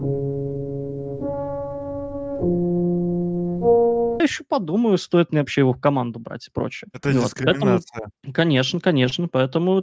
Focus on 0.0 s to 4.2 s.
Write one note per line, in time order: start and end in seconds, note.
0.00 1.20 C#3
1.20 2.40 C#4
2.41 3.61 F3
3.61 4.20 A#3